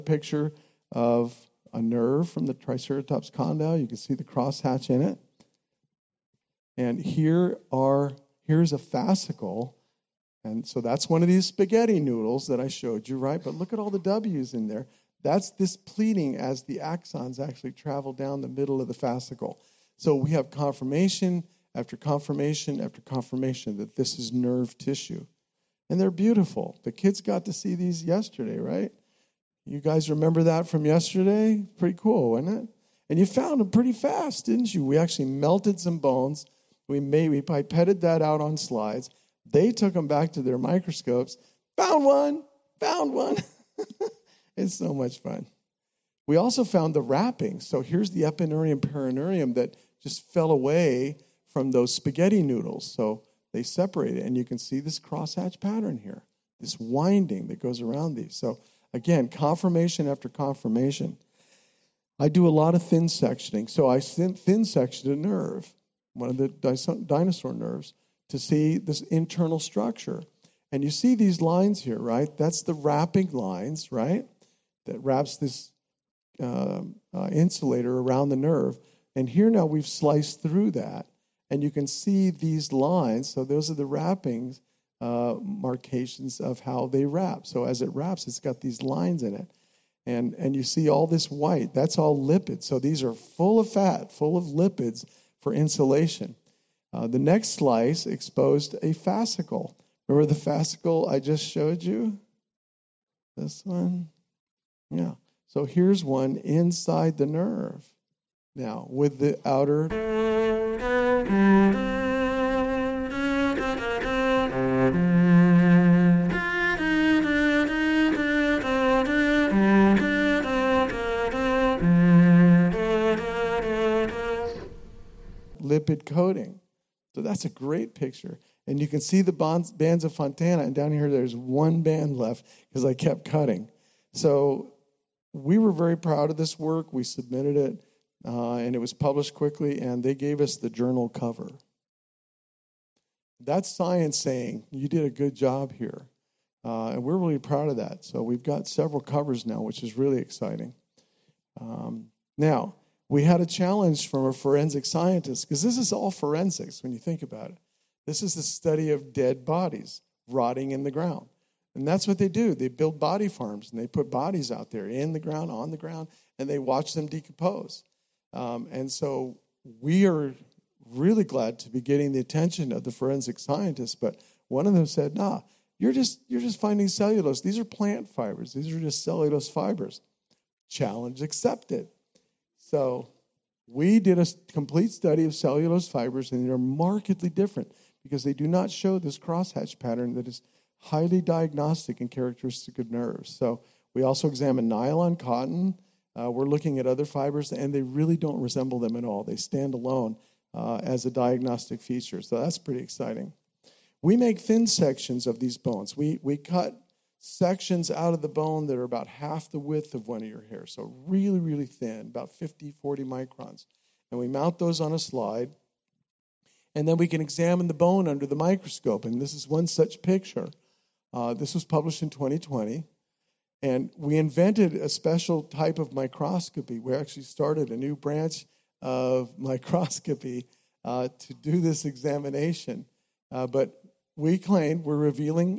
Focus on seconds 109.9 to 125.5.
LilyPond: \new Staff \with { instrumentName = "cello" } { \time 4/4 \tempo 4 = 131 a2 b4 g4 | c'2. cis'4 | c'8 ais8 c'4 c4 f4~ | f2 f'4 dis'4 |
d'4 dis'4 d'4 c'4 | d'4 g4 d'4 c'4 | ais4 c'4 f2 | a4 ais4 a4 ais4 | }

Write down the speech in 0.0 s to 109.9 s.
picture of a nerve from the Triceratops condyle. You can see the crosshatch in it. And here are here's a fascicle. And so that's one of these spaghetti noodles that I showed you, right? But look at all the W's in there. That's this pleating as the axons actually travel down the middle of the fascicle. So we have confirmation after confirmation after confirmation that this is nerve tissue. And they're beautiful. The kids got to see these yesterday, right? You guys remember that from yesterday? Pretty cool, wasn't it? And you found them pretty fast, didn't you? We actually melted some bones. We made we pipetted that out on slides. They took them back to their microscopes. Found one. Found one. It's so much fun. We also found the wrapping. So here's the epineurium perineurium that just fell away from those spaghetti noodles. So they separated, and you can see this crosshatch pattern here, this winding that goes around these. So again, confirmation after confirmation. I do a lot of thin sectioning. So I thin sectioned a nerve, one of the dinosaur nerves, to see this internal structure. And you see these lines here, right? That's the wrapping lines, right? That wraps this uh, uh, insulator around the nerve. And here now we've sliced through that, and you can see these lines. So those are the wrappings uh, markations of how they wrap. So as it wraps, it's got these lines in it. And, and you see all this white, that's all lipids. So these are full of fat, full of lipids for insulation. Uh, the next slice exposed a fascicle. Remember the fascicle I just showed you? This one? Yeah. So here's one inside the nerve now with the outer